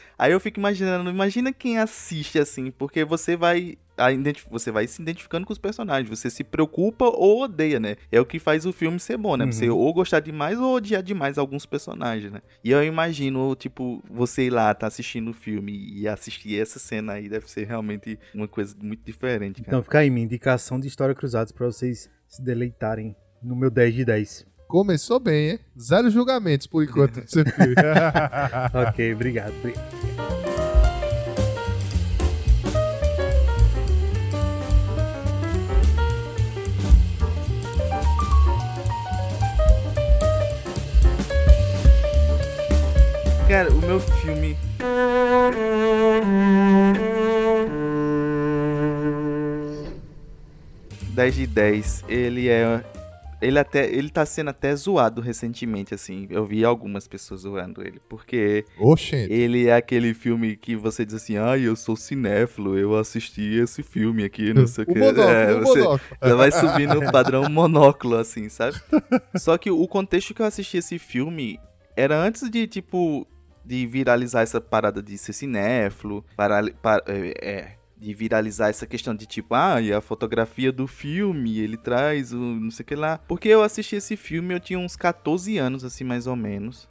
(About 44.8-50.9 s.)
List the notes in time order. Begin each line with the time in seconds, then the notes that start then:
44.80 B3
45.53 A3
46.22 G3
46.96 A3
47.67 D3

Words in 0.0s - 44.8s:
Aí eu fico imaginando, imagina quem assiste assim, porque você vai você vai se identificando com os personagens, você se preocupa ou odeia, né? É o que faz o filme ser bom, né? Você Uhum. ou gostar demais ou odiar demais alguns personagens, né? E eu imagino, tipo, você ir lá, tá assistindo o filme e assistir essa cena aí, deve ser realmente uma coisa muito diferente, cara. Então fica aí minha indicação de História Cruzados pra vocês se deleitarem no meu 10 de 10. Começou bem, hein? Zero julgamentos por enquanto. ok, obrigado. obrigado. Cara, o meu filme